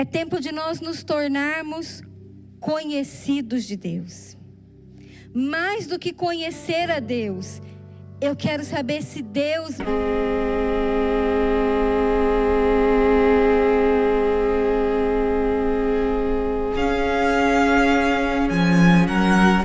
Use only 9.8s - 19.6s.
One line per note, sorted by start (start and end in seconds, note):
9.80 16.72 G#3
9.80 16.76 C4
9.80 19.07 G#4
9.80 16.74 D#5
16.76 18.49 C#4
16.76 19.64 C#4
16.76 18.49 F5
18.49 19.07 F3
18.49 19.06 G#5
19.07 19.64 F#3
19.07 19.64 A#4
19.07 19.64 F#5